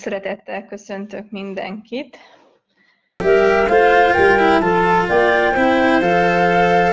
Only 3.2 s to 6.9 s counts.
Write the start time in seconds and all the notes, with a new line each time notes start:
3.20 G3 G4 A#4 E5
3.68 A3 F4 C5 F5
4.13 G3 A#4 G5
4.39 E4
4.60 F3 F4 A4 A5
5.08 A#3 D5 G5
5.52 C4 E4 C5
6.00 F3 A4 F5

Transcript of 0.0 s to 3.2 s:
Szeretettel köszöntök mindenkit!